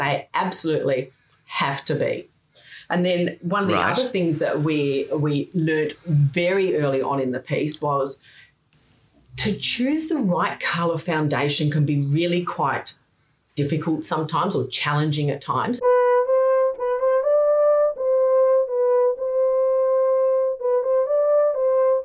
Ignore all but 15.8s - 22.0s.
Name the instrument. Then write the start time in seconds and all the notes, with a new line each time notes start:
horn
15.81 B4
16.25 C5
16.78 B4
16.99 C5
17.22 D5
17.96 C5
18.67 B4
19.17 C5
20.59 B4
20.82 C5
21.06 D5
21.54 C5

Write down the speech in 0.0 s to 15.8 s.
They absolutely have to be. And then one of the Right. other things that we we learnt very early on in the piece was to choose the right color foundation can be really quite difficult sometimes or challenging at times.